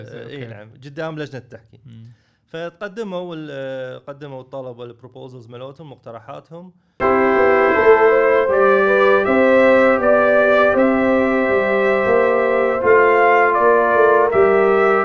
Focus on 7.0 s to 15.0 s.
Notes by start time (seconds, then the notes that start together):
7.00 C4 E4 G4 C5
7.35 B3
7.74 A3 A4
8.08 C5
8.48 G3 G4 D5
8.86 B4
9.24 C4 C5 E5
9.98 B3 D5
10.73 C4 C5 E5
11.48 G3
12.05 A#3
12.81 A3 F4 F5
13.54 A#3 A#4 D5
13.94 A3
14.31 G3 G4 E5